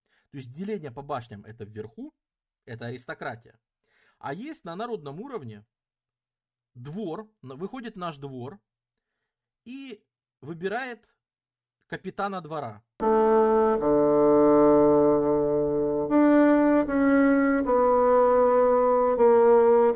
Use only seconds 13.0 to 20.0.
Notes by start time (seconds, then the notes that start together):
13.00 A3
13.80 D3
16.08 D4
16.86 C#4
17.65 B3
19.17 A#3